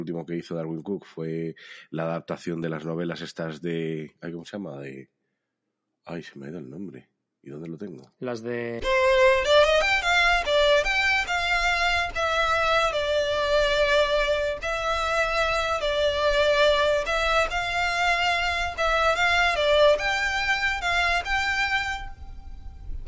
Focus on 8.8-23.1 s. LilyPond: \new Staff \with { instrumentName = "violin" } { \time 4/4 \tempo 4 = 145 c''4. d''8 dis''8 g''8 f''4 | d''4 g''4 f''2 | e''2 d''2~ | d''2 e''2~ |
e''4 d''2. | e''4 f''2. | e''4 f''4 d''4 g''4~ | g''4 f''4 g''2 | }